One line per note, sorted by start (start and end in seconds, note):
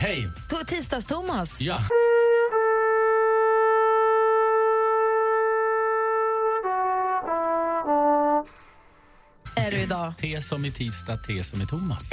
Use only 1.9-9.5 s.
1.90 2.49 A#4
2.51 6.63 A4
6.63 7.22 F#4
7.26 7.85 E4
7.85 8.44 D4